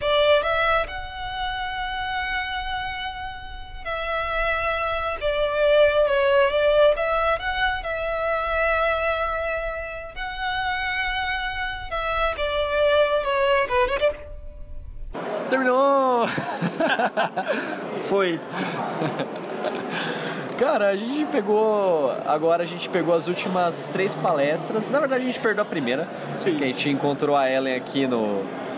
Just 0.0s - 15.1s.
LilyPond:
\new Staff \with { instrumentName = "violin" } { \time 4/4 \tempo 4 = 136 d''4 e''4 fis''2~ | fis''1~ | fis''8. e''2. d''16~ | d''4.~ d''16 cis''4 d''4 e''16~ |
e''8. fis''4 e''2~ e''16~ | e''2. fis''4~ | fis''2. e''4 | d''2 cis''4 b'8 cis''16 d''16 | }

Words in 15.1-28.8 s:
Terminou! Foi. Cara, a gente pegou. Agora a gente pegou as últimas três palestras. Na verdade, a gente perdeu a primeira. Sim. Que a gente encontrou a Ellen aqui no,